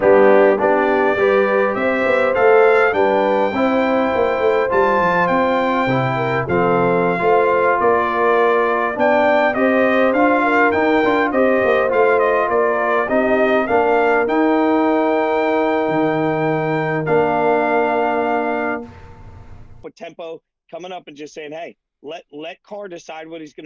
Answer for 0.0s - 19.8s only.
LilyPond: <<
  \new Staff \with { instrumentName = "trumpet" } { \time 4/4 \tempo 4 = 102 g'4 d''2 e''4 | f''4 g''2. | a''4 g''2 f''4~ | f''4~ f''16 d''2 g''8.~ |
g''16 dis''4 f''4 g''4 dis''8.~ | dis''16 f''8 dis''8 d''4 dis''4 f''8.~ | f''16 g''2.~ g''8.~ | g''4 f''2. | }
  \new Staff \with { instrumentName = "horn" } { \time 4/4 d'4 g'4 b'4 c''4~ | c''4 b'4 c''2~ | c''2~ c''8 ais'8 a'4~ | a'16 c''4 ais'2 d''8.~ |
d''16 c''4. ais'4. c''8.~ | c''4~ c''16 ais'4 g'4 ais'8.~ | ais'1~ | ais'1 | }
  \new Staff \with { instrumentName = "trombone" } { \time 4/4 b4 d'4 g'2 | a'4 d'4 e'2 | f'2 e'4 c'4~ | c'16 f'2. d'8.~ |
d'16 g'4 f'4 dis'8 f'8 g'8.~ | g'16 f'2 dis'4 d'8.~ | d'16 dis'2.~ dis'8.~ | dis'4 d'2. | }
  \new Staff \with { instrumentName = "tuba" } { \time 4/4 g4 b4 g4 c'8 b8 | a4 g4 c'4 ais8 a8 | g8 f8 c'4 c4 f4~ | f16 a4 ais2 b8.~ |
b16 c'4 d'4 dis'8 d'8 c'8 ais16~ | ais16 a4 ais4 c'4 ais8.~ | ais16 dis'2~ dis'8. dis4~ | dis4 ais2. | }
>>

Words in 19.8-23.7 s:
with tempo, coming up and just saying, "Hey, let let Carr decide what he's going